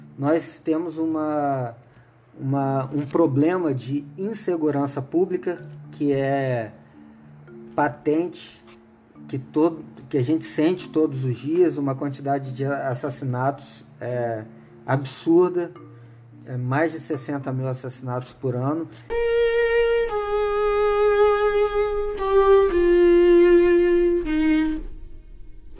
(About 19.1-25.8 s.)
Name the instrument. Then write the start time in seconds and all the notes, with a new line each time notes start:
viola
19.10 A#4
20.09 G#4
22.18 G4
22.71 F4
24.25 D#4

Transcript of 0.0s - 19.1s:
nós temos uma, uma, um problema de insegurança pública que é patente, que, todo, que a gente sente todos os dias, uma quantidade de assassinatos é, absurda, é, mais de 60 mil assassinatos por ano.